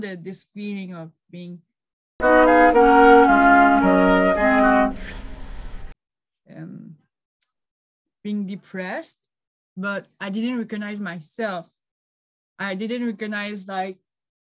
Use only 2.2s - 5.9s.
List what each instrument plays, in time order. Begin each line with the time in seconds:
2.20 bassoon B3, clarinet D#4, oboe F#4, flute D#5
2.45 oboe G#4, flute F5
2.72 bassoon A#3, clarinet C#4, oboe A#4, flute F#5
3.27 bassoon G#3, oboe F4, flute F5
3.80 bassoon F#3, oboe A#4, flute D#5
4.35 bassoon G#3, clarinet C4, oboe G#4
4.62 oboe F#4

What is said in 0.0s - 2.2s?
the this feeling of being